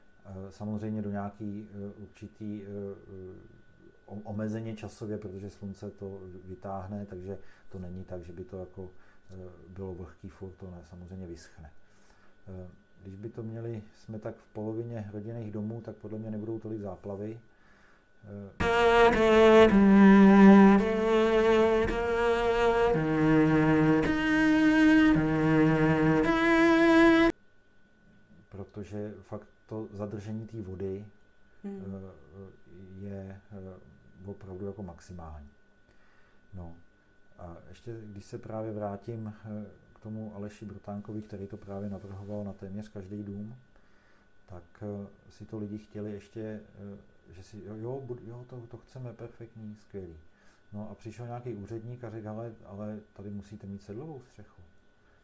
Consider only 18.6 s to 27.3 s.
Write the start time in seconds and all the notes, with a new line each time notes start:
18.60 A#3
19.14 A3
19.70 G3
20.79 A3
21.89 A#3
22.94 D#3
24.05 D#4
25.15 D#3
26.24 E4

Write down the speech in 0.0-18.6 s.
Eh, samozřejmě do nějaký eh, určitý eh, omezeně časově, protože slunce to vytáhne, takže to není tak, že by to jako bylo vlhký furt, to ne, samozřejmě vyschne. Když by to měli, jsme tak v polovině rodinných domů, tak podle mě nebudou tolik záplavy,